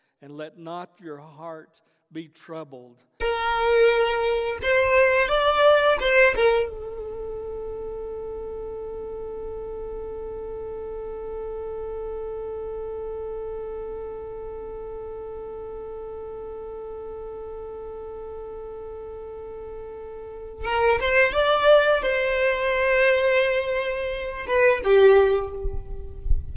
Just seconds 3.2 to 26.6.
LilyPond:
\new Staff \with { instrumentName = "violin" } { \time 4/4 \tempo 4 = 86 ais'2 c''4 d''4 | c''8 ais'8 a'2.~ | a'1~ | a'1~ |
a'1~ | a'1~ | a'4 ais'8 c''8 d''4 c''4~ | c''2~ c''8 b'8 g'4 | }